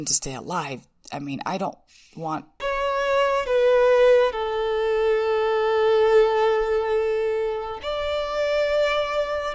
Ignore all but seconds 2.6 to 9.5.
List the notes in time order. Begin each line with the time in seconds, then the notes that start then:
2.60 C#5
3.46 B4
4.32 A4
7.82 D5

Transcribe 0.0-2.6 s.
to stay alive. I mean, I don't want